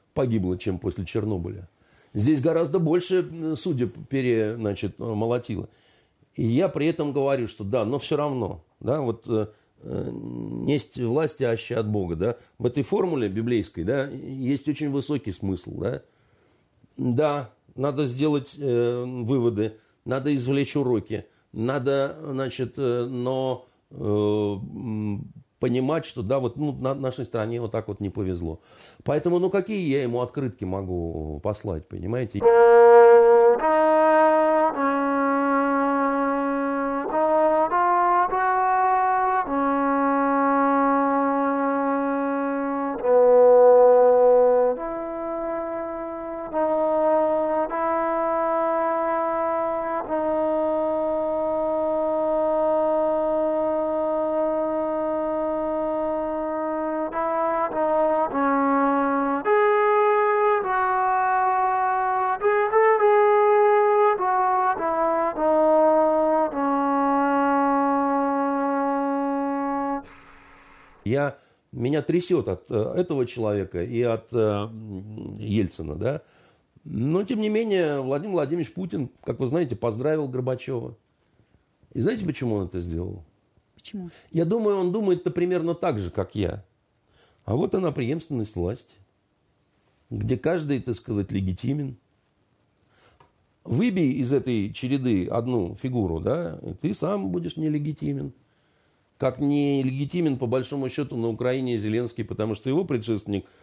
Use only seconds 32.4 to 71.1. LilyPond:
\new Staff \with { instrumentName = "trombone" } { \time 4/4 \tempo 4 = 51 ais4 dis'4 cis'2 | dis'8 f'8 fis'4 cis'2~ | cis'4 b4. e'4. | dis'4 e'2 dis'4~ |
dis'1~ | dis'4 e'8 dis'8 cis'4 gis'4 | fis'4. gis'16 a'16 gis'4 fis'8 e'8 | dis'4 cis'2. | }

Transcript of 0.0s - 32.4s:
погибло, чем после Чернобыля. Здесь гораздо больше судеб пере, значит, молотило. И я при этом говорю, что да, но все равно, да, вот э, э несть власти аще от Бога, да, в этой формуле библейской, да, есть очень высокий смысл, да. Да, надо сделать э, выводы, надо извлечь уроки, надо, значит, э, но э, понимать, что да, вот ну, на нашей стране вот так вот не повезло. Поэтому, ну, какие я ему открытки могу послать, понимаете?